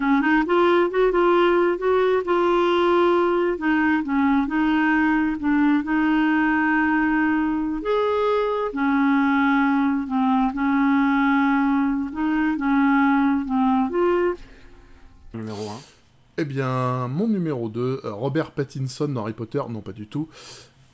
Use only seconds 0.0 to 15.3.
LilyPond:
\new Staff \with { instrumentName = "clarinet" } { \time 4/4 \tempo 4 = 134 cis'8 dis'8 f'4 fis'8 f'4. | fis'4 f'2. | dis'4 cis'4 dis'2 | d'4 dis'2.~ |
dis'4. gis'2 cis'8~ | cis'2~ cis'8 c'4 cis'8~ | cis'2. dis'4 | cis'2 c'4 f'4 | }